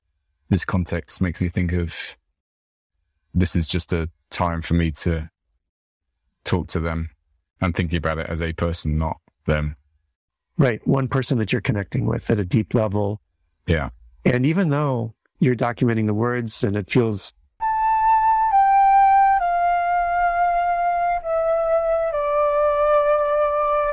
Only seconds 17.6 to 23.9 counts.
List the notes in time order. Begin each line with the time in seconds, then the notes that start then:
17.60 A5
18.51 G5
19.39 F5
21.22 E5
22.12 D5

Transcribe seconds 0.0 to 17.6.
this context makes me think of this is just a time for me to talk to them and thinking about it as a person, not them. Right. One person that you're connecting with at a deep level. Yeah. And even though you're documenting the words and it feels